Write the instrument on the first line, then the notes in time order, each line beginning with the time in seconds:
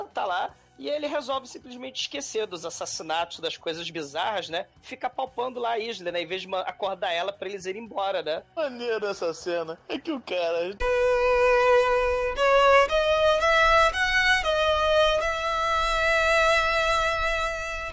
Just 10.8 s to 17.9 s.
violin
10.80 B4
12.36 C#5
12.89 D#5
13.40 E5
13.93 F#5
14.43 D#5
15.20 E5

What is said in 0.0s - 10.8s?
tá lá e ele resolve simplesmente esquecer dos assassinatos, das coisas bizarras, né? Fica palpando lá a Isla, né? Em vez de acordar ela pra eles irem embora, né? Maneiro essa cena é que o cara